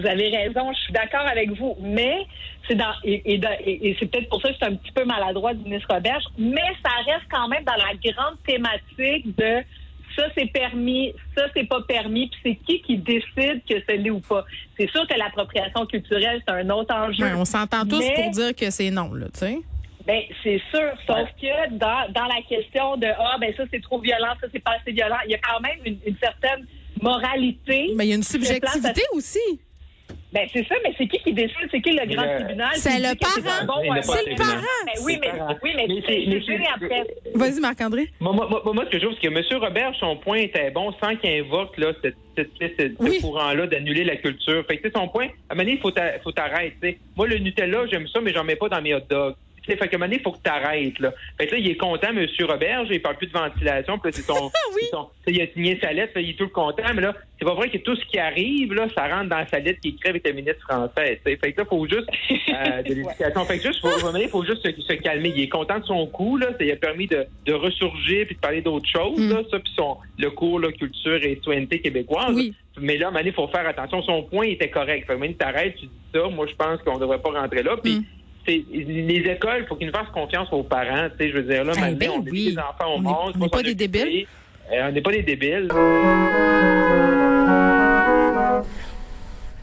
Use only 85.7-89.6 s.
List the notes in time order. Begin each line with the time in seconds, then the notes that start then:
85.70 E3 E4 G#4 C#5
86.01 F#3
86.30 G#3 D#4 B4
86.60 F#3
86.86 F3 C#4
87.18 C#3
87.45 F#3 F#4 A#4
87.77 G#3
88.02 B3 D#4 G#4
88.31 G#3 B3 A#4
88.47 B4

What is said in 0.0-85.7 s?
Vous avez raison. Je suis d'accord avec vous. Mais dans et, et dans- et- et c'est peut-être pour ça que c'est un petit peu maladroit du ministre Roberge. Mais ça reste quand même dans la grande thématique de ça c'est permis, ça c'est pas permis. Puis c'est qui qui décide que c'est l'est ou pas. C'est sûr que l'appropriation culturelle c'est un autre enjeu. Ouais, on s'entend tous Mais- pour dire que c'est non, là, tu sais. Ben, c'est sûr. Sauf que dans, dans la question de ah ben ça c'est trop violent, ça c'est pas assez violent, il y a quand même une, une certaine moralité. Mais il y a une subjectivité aussi. Ben c'est ça, mais c'est qui qui décide? C'est qui le grand le- tribunal? C'est le parent. bon C'est le tribunal. parent. Ben oui, C'est mais, le parent. oui, mais, Mais c'est après. Vas-y, Marc-André. Moi, moi, moi, moi, ce que je trouve, c'est que M. Robert, son point était bon sans qu'il invoque là, cette, cette, cette- ce Oui. courant-là d'annuler la culture. Fait que, tu sais, son point, à un moment donné, il faut t'a- faut t'arrêter. Moi, le Nutella, j'aime ça, mais j'en mets pas dans mes hot dogs. Fait donné, il faut que t'arrêtes. Là. Fait que là, il est content, M. Roberge, il parle plus de ventilation, puis c'est son, Oui. son- il a signé sa lettre, il est tout content, mais là, c'est pas vrai que tout ce qui arrive, là, ça rentre dans sa lettre qu'il écrit avec le ministre français. tu sais. Fait que là, faut juste euh, de l'éducation. Fait que juste, faut, faut juste se, se calmer. Il est content de son coup, là. Ça lui a permis de, de ressurgir puis de parler d'autres choses, Mm. là. Ça, puis son, le cours, là, culture et citoyenneté québécoise. Oui. Mais là, il faut faire attention. Son point était correct. Fait que, t'arrêtes, tu dis ça. Moi, je pense qu'on devrait pas rentrer là. Puis, Mm. Les écoles, faut qu'ils nous fassent confiance aux parents. Tu sais, je veux dire, là, maintenant, ben on oui. des enfants au On est- monde. on n'est pas des débiles. Euh, on n'est pas des débiles.